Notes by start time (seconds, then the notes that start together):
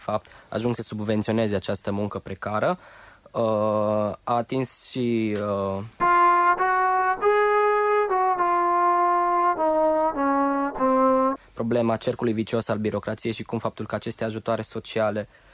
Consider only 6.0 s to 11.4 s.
6.00 F4
6.58 F#4
7.21 G#4
8.09 F#4
8.38 F4
9.56 D#4
10.14 C#4
10.78 C4